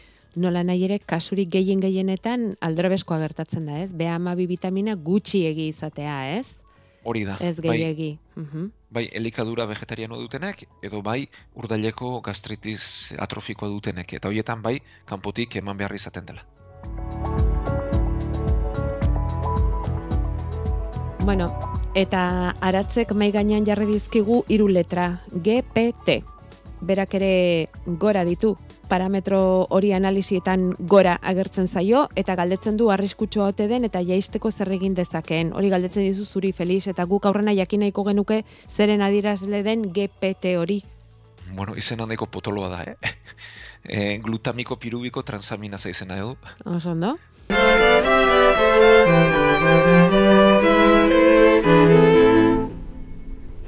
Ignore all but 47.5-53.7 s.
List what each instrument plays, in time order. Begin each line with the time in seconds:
47.50 cello A3, viola A4, violin C5 F5
47.78 cello B3, violin D5
48.03 cello C4, viola G4, violin E5
48.28 cello B3, violin D5
48.56 cello A3, viola A4, violin C5
48.79 violin F5
49.05 cello E3, viola G4, violin G5
49.31 cello D3, violin B4
49.60 cello E3, violin C5
49.84 cello F3
50.08 cello G3, violin B4 D5
50.60 cello G#3, viola E4, violin E5
51.08 cello A3, violin C5
51.38 violin A4
51.62 cello E3, viola D4, violin G#4 B4
51.89 viola C4, violin A4
52.13 cello A2, violin E4